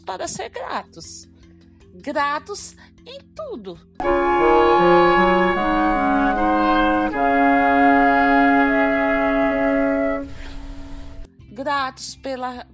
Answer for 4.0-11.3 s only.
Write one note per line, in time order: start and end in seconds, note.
4.00 4.38 C#3
4.00 5.58 F4
4.00 6.36 C#5
4.00 5.54 G#5
4.38 4.77 D#3
4.77 5.16 F3
5.16 5.55 F#3
5.54 7.10 G#3
5.54 5.94 D#4
5.54 7.10 F#5
5.94 6.33 C#4
6.34 7.12 D#4
6.34 7.11 C5
7.11 9.46 C#3
7.11 10.25 C#4
7.11 10.22 G#4
7.11 8.66 F5
8.66 10.21 E5
9.47 10.25 C#4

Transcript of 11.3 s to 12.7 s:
Gratos pela,